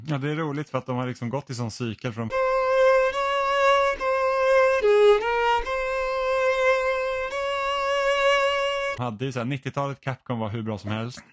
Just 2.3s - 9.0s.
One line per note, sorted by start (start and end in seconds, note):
2.30 3.12 C5
3.12 3.96 C#5
3.99 4.81 C5
4.81 5.20 G#4
5.20 5.62 A#4
5.64 7.30 C5
7.30 8.97 C#5